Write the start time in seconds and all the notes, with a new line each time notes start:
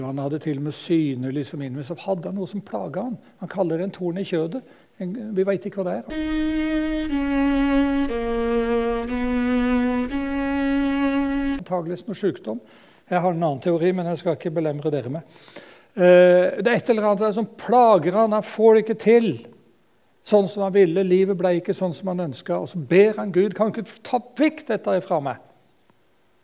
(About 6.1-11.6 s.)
6.10 D#4
7.09 C#4
8.09 A#3
9.08 B3
10.10 C#4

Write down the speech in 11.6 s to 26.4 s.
Antakeligvis noe sykdom. Jeg har en annen teori, men jeg skal ikke belemre dere med. Eh, det er et eller annet som plager han. Han får det ikke til sånn som han ville. Livet ble ikke sånn som han ønska. Og så ber han Gud kan du ikke ta vekk dette ifra meg.